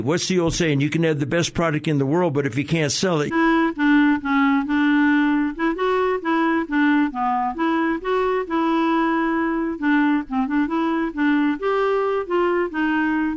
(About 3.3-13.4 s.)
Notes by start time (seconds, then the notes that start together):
3.30 E4
3.76 D4
4.21 C#4
4.65 D4
5.55 E4
5.75 F#4
6.21 E4
6.68 D4
7.11 B3
7.54 E4
8.01 F#4
8.47 E4
9.78 D4
10.28 C4
10.47 D4
10.67 E4
11.13 D4
11.59 G4
12.26 F4
12.70 D#4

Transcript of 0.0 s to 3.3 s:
What's the old saying? You can have the best product in the world, but if you can't sell it,